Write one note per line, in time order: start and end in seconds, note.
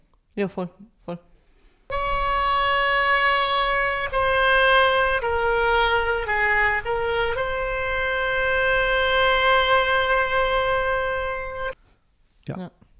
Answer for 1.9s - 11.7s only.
1.90 4.08 C#5
4.12 5.21 C5
5.21 6.26 A#4
6.26 6.81 G#4
6.84 7.35 A#4
7.35 11.72 C5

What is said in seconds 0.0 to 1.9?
Ja, voll, voll.